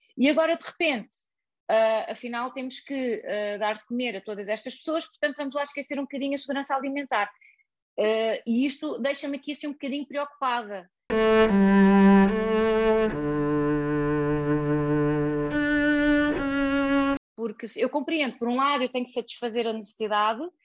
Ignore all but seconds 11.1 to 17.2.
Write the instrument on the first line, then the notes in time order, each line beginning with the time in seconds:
cello
11.10 A3
11.49 G3
12.28 A3
13.11 D3
15.51 D4
16.37 C#4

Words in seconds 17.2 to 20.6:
porque eu compreendo, por um lado, eu tenho que satisfazer a necessidade,